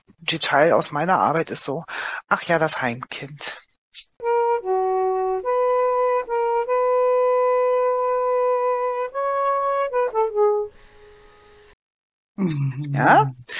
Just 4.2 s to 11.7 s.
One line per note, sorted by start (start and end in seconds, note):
4.20 4.60 A#4
4.60 5.41 F#4
5.43 6.24 B4
6.27 6.65 A#4
6.65 9.10 B4
9.11 9.89 C#5
9.89 10.10 B4
10.11 10.29 A4
10.29 10.70 G#4